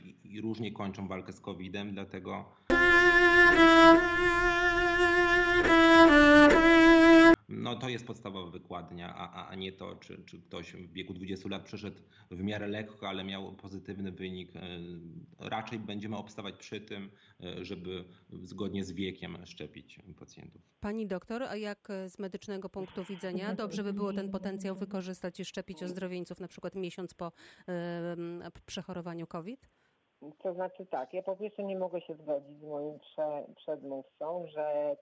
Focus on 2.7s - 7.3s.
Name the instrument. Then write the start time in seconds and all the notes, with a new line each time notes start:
cello
2.70 F4
3.55 E4
3.95 F4
5.67 E4
6.08 D4
6.53 E4